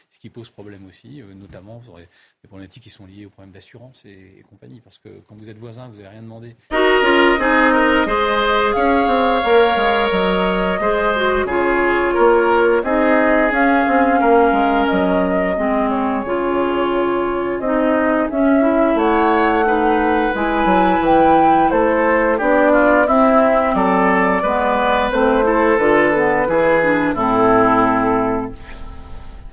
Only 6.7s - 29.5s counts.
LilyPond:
<<
  \new Staff \with { instrumentName = "flute" } { \time 4/4 \tempo 4 = 88 dis''2. f''4~ | f''4 dis''2 cis''4~ | cis''4 dis''4 f''2 | dis''4. cis''2~ cis''8 |
dis''4 e''4 fis''2 | gis''4 g''4 c''4 d''4 | e''4 d''2 c''4 | b'2 a'2 | }
  \new Staff \with { instrumentName = "oboe" } { \time 4/4 ais'4 gis'8 ais'8 c''4 cis''4~ | cis''2 c''4 gis'4 | ais'4 gis'2 ais'4~ | ais'4 gis'2.~ |
gis'2 cis''4 b'4~ | b'2 a'4 g'8 f'8 | e'4 a'4 b'4. a'8~ | a'4 gis'4 e'2 | }
  \new Staff \with { instrumentName = "clarinet" } { \time 4/4 fis'8 f'8 dis'4 gis'2 | ais'2 gis'8 fis'8 f'4~ | f'4 dis'4 cis'2~ | cis'4 c'4 f'2 |
dis'4 cis'8 e'4. dis'4 | e'2. d'4 | c'2 b4 c'8 e'8 | f'8 b8 e'8 d'8 c'2 | }
  \new Staff \with { instrumentName = "bassoon" } { \time 4/4 dis'8 cis'8 c'4 gis4 cis'8 c'8 | ais8 gis8 fis4 gis4 cis4 | ais4 c'4 cis'8 c'8 ais8 gis8 | fis4 gis4 cis2 |
c'4 cis'4 a2 | gis8 fis8 e4 a4 b4 | c'4 fis4 gis4 a4 | d4 e4 a,2 | }
>>